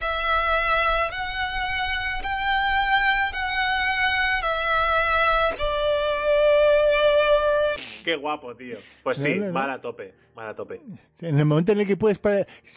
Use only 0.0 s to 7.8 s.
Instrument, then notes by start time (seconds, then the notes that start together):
violin
0.01 E5
1.11 F#5
2.22 G5
3.32 F#5
4.41 E5
5.58 D5